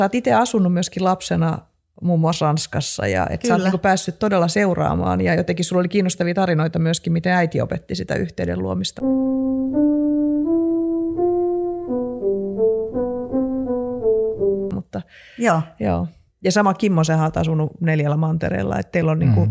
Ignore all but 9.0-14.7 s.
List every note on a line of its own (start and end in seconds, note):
9.00 9.71 C4
9.73 10.44 D4
10.44 11.15 E4
11.17 11.88 F4
11.88 12.20 B3
12.20 12.56 G3
12.56 12.92 A3
12.93 13.29 B3
13.31 13.65 C4
13.65 14.00 B3
14.00 14.36 A3
14.38 14.71 G3